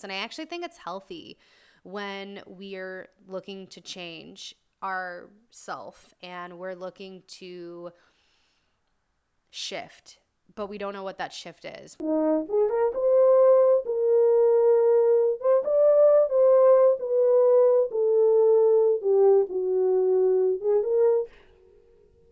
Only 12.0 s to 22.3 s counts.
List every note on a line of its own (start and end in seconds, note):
12.00 12.45 D#4
12.48 12.69 G#4
12.69 12.92 A#4
12.94 13.84 C5
13.85 15.40 A#4
15.40 15.62 C5
15.64 16.29 D5
16.29 16.97 C5
16.99 17.90 B4
17.91 19.01 A4
19.01 19.46 G4
19.49 20.60 F#4
20.60 20.83 G#4
20.83 21.28 A#4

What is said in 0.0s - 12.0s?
And I actually think it's healthy when we're looking to change our self and we're looking to shift but we don't know what that shift is.